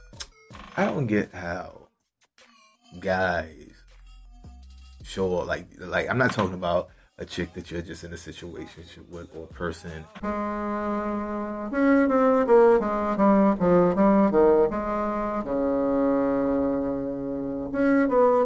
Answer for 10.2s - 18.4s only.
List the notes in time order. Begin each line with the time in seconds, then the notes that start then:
10.22 G#3
11.71 C#4
12.08 C4
12.47 A#3
12.79 G#3
13.16 G3
13.59 F3
13.95 G3
14.30 D#3
14.70 G#3
15.44 C#3
17.71 C#4
18.08 B3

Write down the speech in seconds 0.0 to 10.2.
I don't get how guys show up like like I'm not talking about a chick that you're just in a situation with or a person